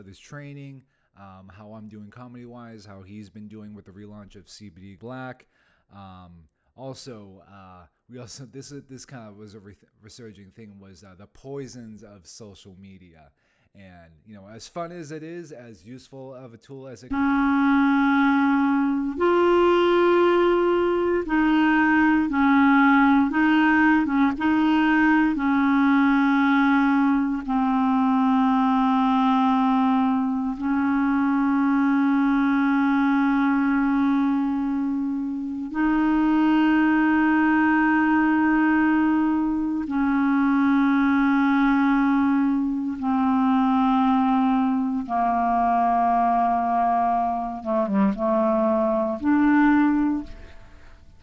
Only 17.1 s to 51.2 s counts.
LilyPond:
\new Staff \with { instrumentName = "clarinet" } { \time 4/4 \tempo 4 = 58 cis'2 f'2 | dis'4 cis'4 dis'8. cis'16 dis'4 | cis'2 c'2~ | c'4 cis'2.~ |
cis'2 dis'2~ | dis'2 cis'2~ | cis'4 c'2 ais4~ | ais4. a16 g16 a4 d'4 | }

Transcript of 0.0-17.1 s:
other's training, um, how I'm doing comedy wise, how he's been doing with the relaunch of CBD Black. Um, also, uh, we also this this kind of was a resurging thing was uh, the poisons of social media and you know, as fun as it is, as useful of a tool as it